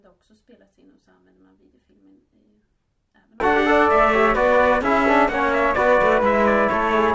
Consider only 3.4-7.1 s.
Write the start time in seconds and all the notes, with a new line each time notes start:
3.40 D4 F#4 A4 F#5
3.55 G4
3.65 A4 D5
3.89 A3 E5
4.12 G4 C#5
4.34 B3 F#4 B4 D5
4.81 C#4 E4 G#4 E5
5.07 D4
5.28 A#3 C#4 C#5 F#5
5.53 E5
5.73 B3 F#4 B4 D5
6.01 A3
6.21 G#3 E4 E5
6.45 D5
6.69 A3 A4 C#5
6.94 G#4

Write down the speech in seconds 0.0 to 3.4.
det också spelas in och så använder man videofilmen i, även